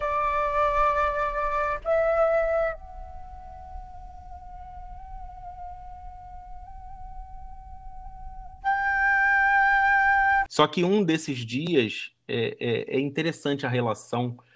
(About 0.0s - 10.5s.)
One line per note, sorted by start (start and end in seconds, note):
0.00 1.79 D5
1.84 2.73 E5
2.73 8.63 F#5
8.63 10.45 G5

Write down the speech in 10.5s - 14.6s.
Só que um desses dias é, é, é interessante a relação,